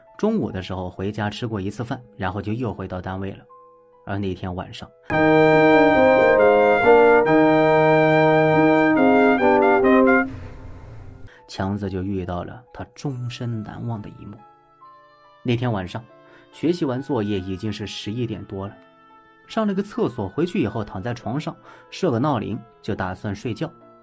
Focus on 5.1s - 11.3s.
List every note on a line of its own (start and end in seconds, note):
5.10 5.52 D#3
5.10 6.82 D#4
5.10 5.94 A#4
5.10 6.38 G5
5.52 5.72 D#4
5.72 5.94 D4
5.94 6.16 C4
5.94 6.79 C5
6.18 6.36 A#3
6.36 6.79 G#3
6.36 7.24 F5
6.79 7.25 A#3
6.79 7.25 D4
6.79 8.93 A#4
7.25 8.53 D#3
7.25 9.40 D#4
7.25 8.95 G5
8.53 8.96 D#4
8.95 9.39 C4
8.95 9.37 G#4
8.95 9.38 F5
9.37 9.82 B3
9.37 9.82 D4
9.37 10.23 G4
9.37 9.59 G5
9.61 9.82 F5
9.82 10.25 C4
9.82 10.04 D#5
10.06 10.27 F5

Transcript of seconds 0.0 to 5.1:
中午的时候回家吃过一次饭，然后就又回到单位了。而那天晚上，